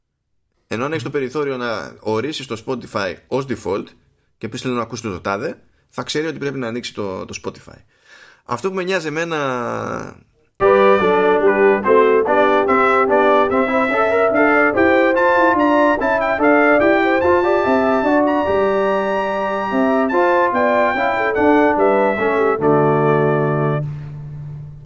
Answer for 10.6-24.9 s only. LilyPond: <<
  \new Staff \with { instrumentName = "trumpet" } { \time 4/4 \tempo 4 = 145 d''2 b'4 c''4 | d''4 e''4 d''4 e''4~ | e''4 f''4 g''4 a''4 | ais''4 a''8 g''8 f''4 g''4 |
a''2~ a''8 ais''4.~ | ais''2. a''4 | g''2 fis''4 e''4~ | e''4 d''2. | }
  \new Staff \with { instrumentName = "horn" } { \time 4/4 b'4 a'4 g'4 fis'4 | g'2.~ g'8 c''8 | e''4. d''8 c''2 | d''4 e''4 d''4. c''8~ |
c''8 d''8 e''4 d''2~ | d''2 e''4 c''4 | d''4 f''8 a'4. b'4 | a'8 g'8 fis'2. | }
  \new Staff \with { instrumentName = "trombone" } { \time 4/4 g'4 d'2 c'4 | d'4 c'4 d'4 c'8 e'8 | a'8 ais'8 a'4 g'4 f'4~ | f'4 e'4 a'4 g'4 |
f'8 g'4. fis'4 g'4~ | g'2. f'4~ | f'4 e'4 d'2 | cis'4 a2. | }
  \new Staff \with { instrumentName = "tuba" } { \time 4/4 g4 fis4 g4 a4 | b4 c'4 b4 c'4 | cis'4 d'4 e'4 f'8 e'8 | d'4 cis'4 d'4 e'4 |
f'4 c'4 d'4 g4~ | g2 c'4 f'4 | b4 cis'4 d'4 g4 | a4 d2. | }
>>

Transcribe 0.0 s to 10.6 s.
Ενώ αν έχεις το περιθώριο να ορίσεις το Spotify ως default και πεις θέλω να ακούσει το τάδε, θα ξέρει ότι πρέπει να ανοίξει το, το Spotify. Αυτό που με νοιάζει εμένα